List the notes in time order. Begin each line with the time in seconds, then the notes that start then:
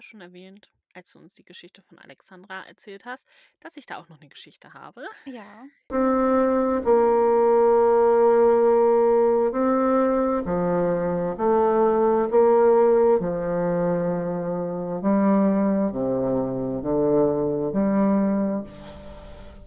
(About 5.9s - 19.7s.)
5.90 C4
6.84 A#3
9.51 C4
10.45 F3
11.37 A3
12.30 A#3
13.19 F3
15.02 G3
15.91 C3
16.82 D3
17.72 G3